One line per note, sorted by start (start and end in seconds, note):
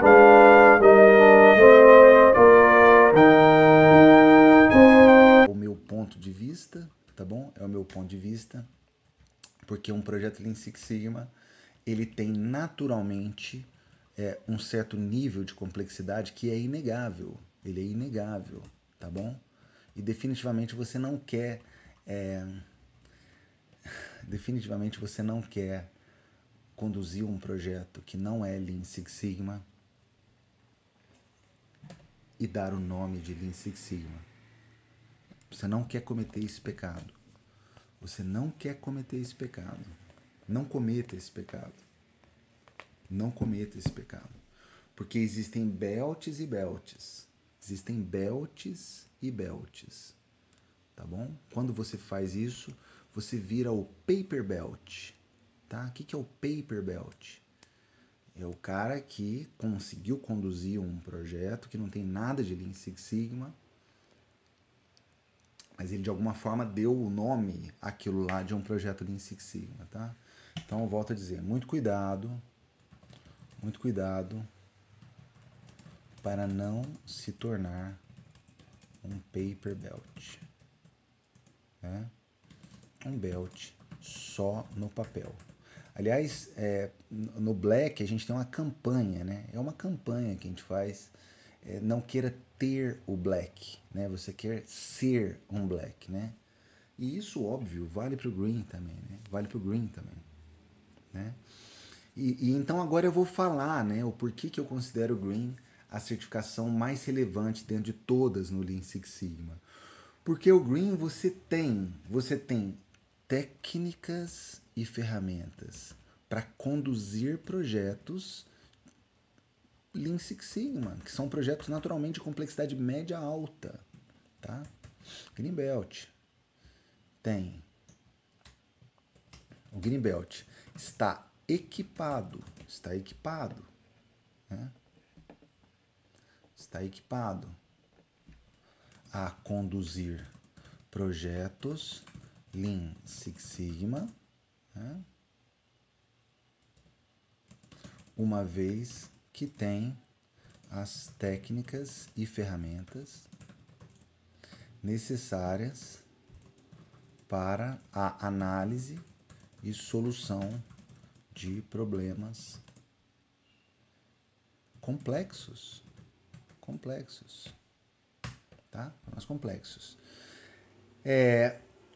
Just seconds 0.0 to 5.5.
0.00 0.79 G#3
0.00 0.79 D4
0.00 0.78 B4
0.00 0.81 F5
0.79 1.55 G3
0.79 1.18 D#4
0.79 1.58 A#4
0.79 2.33 D#5
1.18 1.57 D4
1.55 2.33 A3
1.55 2.34 C4
1.55 2.37 C5
2.33 3.12 A#3
2.33 3.12 F4
2.33 4.71 A#4
2.33 3.11 D5
3.12 3.90 D#3
3.12 5.46 D#4
3.12 4.70 G5
3.90 4.68 D#4
4.70 5.46 C4
4.70 5.46 C5
4.70 5.08 G#5
5.08 5.46 G5